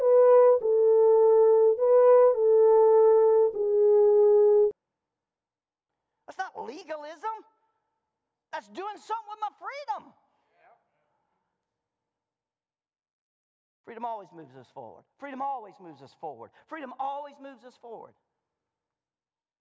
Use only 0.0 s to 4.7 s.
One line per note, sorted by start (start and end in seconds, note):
0.00 0.59 B4
0.61 1.78 A4
1.78 2.34 B4
2.34 3.52 A4
3.54 4.71 G#4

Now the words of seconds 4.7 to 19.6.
That's not legalism. That's doing something with my freedom. Freedom always moves us forward. Freedom always moves us forward. Freedom always moves us forward.